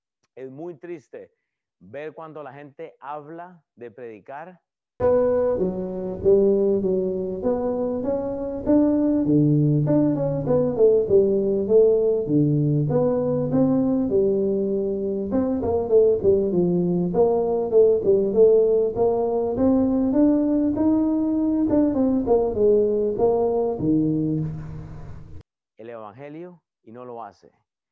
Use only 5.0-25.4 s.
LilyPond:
\new Staff \with { instrumentName = "tuba" } { \time 4/4 \tempo 4 = 99 b4 fis4 g4 fis4 | b4 cis'4 d'4 d4 | d'8 cis'8 b8 a8 g4 a4 | d4 b4 c'4 g4~ |
g4 c'8 ais8 a8 g8 f4 | ais4 a8 g8 a4 ais4 | c'4 d'4 dis'4. d'8 | c'8 ais8 gis4 ais4 dis4 | }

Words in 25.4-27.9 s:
el Evangelio y no lo hace.